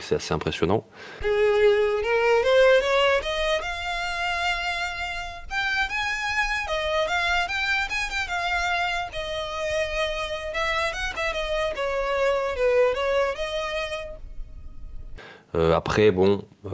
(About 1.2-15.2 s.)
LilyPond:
\new Staff \with { instrumentName = "violin" } { \time 4/4 \tempo 4 = 148 gis'2 ais'4 c''4 | cis''4 dis''4 f''2~ | f''2~ f''8 g''4 gis''8~ | gis''4. dis''4 f''4 g''8~ |
g''8 gis''8 g''8 f''2 dis''8~ | dis''2. e''4 | fis''8 e''8 dis''4 cis''2 | b'4 cis''4 dis''2 | }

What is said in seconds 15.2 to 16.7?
après, bon,